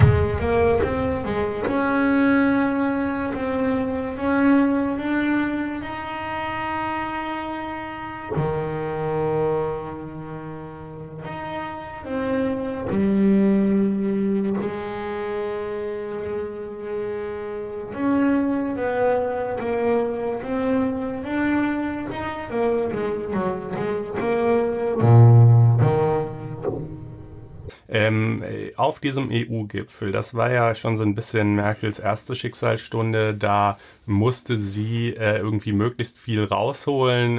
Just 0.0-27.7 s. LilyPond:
\new Staff \with { instrumentName = "double bass" } { \time 4/4 \tempo 4 = 72 gis8 ais8 c'8 gis8 cis'2 | c'4 cis'4 d'4 dis'4~ | dis'2 dis2~ | dis4. dis'4 c'4 g8~ |
g4. gis2~ gis8~ | gis4. cis'4 b4 ais8~ | ais8 c'4 d'4 dis'8 ais8 gis8 | fis8 gis8 ais4 ais,4 dis4 | }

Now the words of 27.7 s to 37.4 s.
Ähm, äh, auf diesem EU-Gipfel, das war ja schon so ein bisschen Merkels erste Schicksalsstunde, da musste sie äh, irgendwie möglichst viel rausholen.